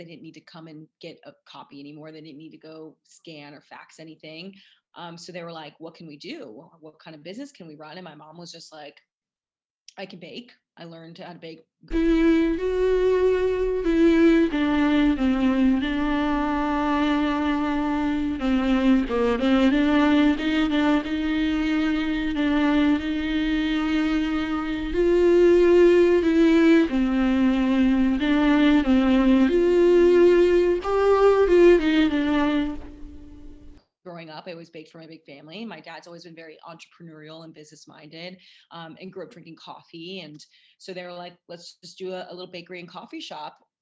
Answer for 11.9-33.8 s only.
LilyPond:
\new Staff \with { instrumentName = "viola" } { \time 4/4 \tempo 4 = 92 e'4 fis'2 e'4 | d'4 c'4 d'2~ | d'2 c'4 ais8 c'8 | d'4 dis'8 d'8 dis'2 |
d'4 dis'2. | f'2 e'4 c'4~ | c'4 d'4 c'4 f'4~ | f'4 g'4 f'8 dis'8 d'4 | }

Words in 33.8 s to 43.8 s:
growing up. I always baked for my big family. My dad's always been very entrepreneurial and business minded um, and grew up drinking coffee. And so they were like, let's just do a, a little bakery and coffee shop.